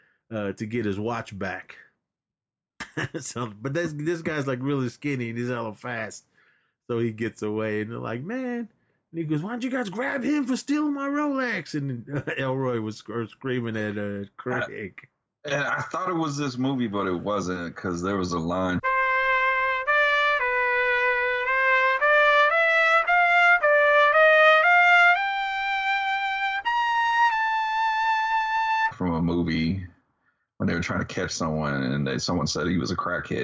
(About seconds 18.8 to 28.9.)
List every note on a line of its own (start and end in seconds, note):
18.83 19.86 C5
19.86 20.39 D5
20.39 21.45 B4
21.45 21.98 C5
22.00 22.50 D5
22.50 23.03 E5
23.06 23.59 F5
23.61 24.13 D5
24.13 24.63 D#5
24.63 25.15 F5
25.15 26.61 G5
26.64 27.31 A#5
27.31 28.90 A5